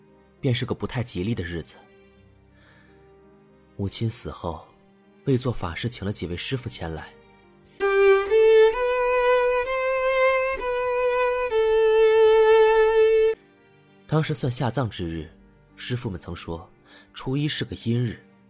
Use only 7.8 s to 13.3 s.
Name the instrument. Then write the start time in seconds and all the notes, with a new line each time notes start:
violin
7.80 G4
8.29 A4
8.72 B4
9.65 C5
10.59 B4
11.49 A4